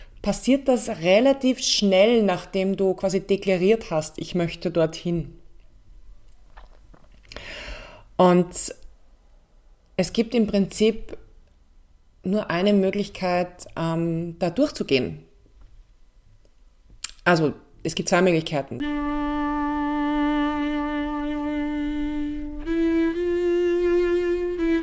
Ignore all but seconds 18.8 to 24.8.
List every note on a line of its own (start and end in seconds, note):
18.80 22.66 D4
22.66 23.14 E4
23.14 24.58 F4
24.58 24.82 E4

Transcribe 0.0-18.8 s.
passiert das relativ schnell, nachdem du quasi deklariert hast, ich möchte dorthin. Und es gibt im Prinzip nur eine Möglichkeit, ähm, da durchzugehen. Also es gibt zwei Möglichkeiten.